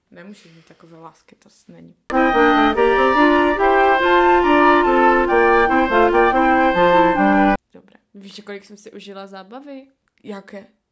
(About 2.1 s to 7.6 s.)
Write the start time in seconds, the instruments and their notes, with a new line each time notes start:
2.10 bassoon C4, clarinet E4, oboe D#5, flute G5
2.33 bassoon A#3, clarinet D4
2.55 bassoon A3
2.74 bassoon A#3, clarinet G4, oboe D5, flute A#5
2.96 bassoon C4
3.14 bassoon D4, clarinet F4
3.55 bassoon E4, clarinet G4, flute G5
3.62 oboe C5
3.98 clarinet F4, flute A5
4.05 bassoon F4
4.42 bassoon D4, oboe D5, flute A#5
4.83 bassoon C4, oboe A4, flute A5
5.27 bassoon A#3, oboe D5, flute G5
5.66 bassoon C4, clarinet E4, oboe C5
5.89 bassoon A3, clarinet F4, flute F5
6.11 bassoon A#3, oboe D5, flute G5
6.31 bassoon C4, clarinet E4, oboe C5
6.73 bassoon F3, clarinet F4, flute A5
6.92 clarinet E4
7.13 bassoon G3, clarinet D4, flute G5
7.37 oboe B4